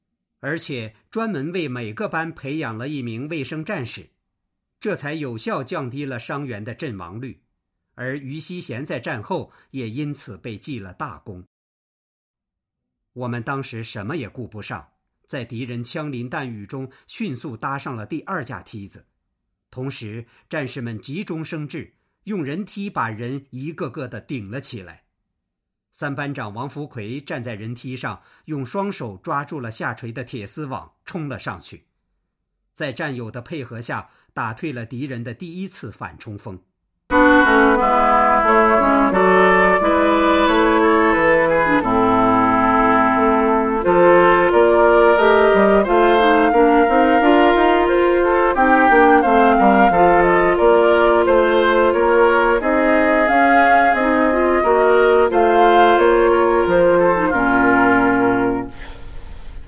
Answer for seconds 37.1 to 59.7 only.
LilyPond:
<<
  \new Staff \with { instrumentName = "flute" } { \time 4/4 \tempo 4 = 89 b'2 cis''4 d''4~ | d''4 cis''4 b'4 a'4~ | a'2 c''4 d''4 | dis''4 f''2. |
c''4 g''4 f''4. dis''8 | d''4 c''4 cis''4 dis''4 | f''4 dis''2 f''4 | cis''4 c''4 ais'2 | }
  \new Staff \with { instrumentName = "oboe" } { \time 4/4 fis'4 e'2 a'4 | b'4. a'4 gis'8 e'4~ | e'2 a'4 ais'4~ | ais'4 c''4 ais'2~ |
ais'8 a'8 g'4 c''8 ais'8 a'4 | ais'4 c''4 ais'4 gis'4~ | gis'2 ais'4 c''4~ | c''8 ais'4 a'8 f'2 | }
  \new Staff \with { instrumentName = "clarinet" } { \time 4/4 d'8 cis'8 b4 a8 cis'8 fis'4 | e'2~ e'8. d'16 c'4~ | c'2 f'2 | g'4 f'8 dis'8 d'8 dis'8 f'4~ |
f'4 dis'8 d'8 c'4 f'4~ | f'2. dis'4 | cis'4 dis'8 f'8 fis'4 f'4~ | f'4.~ f'16 dis'16 cis'2 | }
  \new Staff \with { instrumentName = "bassoon" } { \time 4/4 b8 a8 gis4 a8 gis8 fis4 | gis4 a4 e4 a,4~ | a,4 a4 f4 ais4 | a8 g8 a4 ais8 c'8 d'8 dis'8 |
f'4 c'8 ais8 a8 g8 f4 | ais4 a4 ais4 c'4 | cis'4 c'4 ais4 a4 | ais4 f4 ais,2 | }
>>